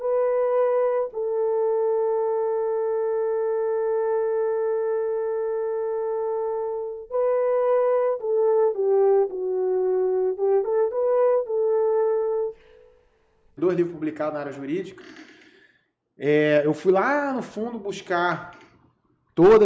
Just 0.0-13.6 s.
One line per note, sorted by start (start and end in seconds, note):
0.00 1.09 B4
1.13 7.10 A4
7.10 8.19 B4
8.20 8.74 A4
8.74 9.29 G4
9.29 10.37 F#4
10.37 10.64 G4
10.64 10.91 A4
10.91 11.46 B4
11.46 12.55 A4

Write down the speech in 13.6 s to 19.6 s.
dois livros publicados na área jurídica. É, eu fui lá no fundo buscar toda